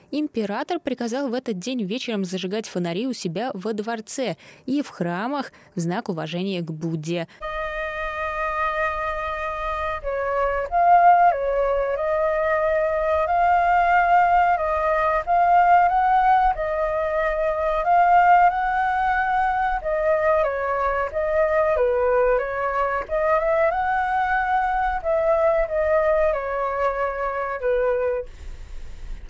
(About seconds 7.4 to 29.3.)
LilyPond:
\new Staff \with { instrumentName = "flute" } { \time 4/4 \tempo 4 = 92 dis''1 | cis''4 f''4 cis''4 dis''4~ | dis''4 f''2 dis''4 | f''4 fis''4 dis''2 |
f''4 fis''2 dis''4 | cis''4 dis''4 b'4 cis''4 | dis''8 e''8 fis''2 e''4 | dis''4 cis''2 b'4 | }